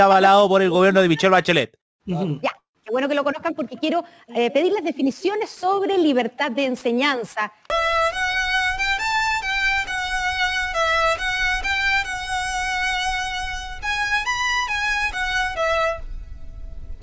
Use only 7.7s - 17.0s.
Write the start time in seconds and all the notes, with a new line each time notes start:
7.70 E5
8.12 F#5
8.77 G5
8.98 A5
9.41 G5
9.87 F#5
10.73 E5
11.18 F#5
11.63 G5
12.04 F#5
13.82 G#5
14.25 B5
14.68 G#5
15.12 F#5
15.55 E5